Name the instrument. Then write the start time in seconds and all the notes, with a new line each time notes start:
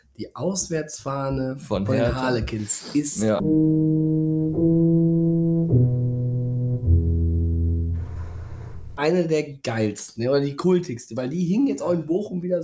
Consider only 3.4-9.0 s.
tuba
3.40 D#3
4.56 E3
5.71 B2
6.84 E2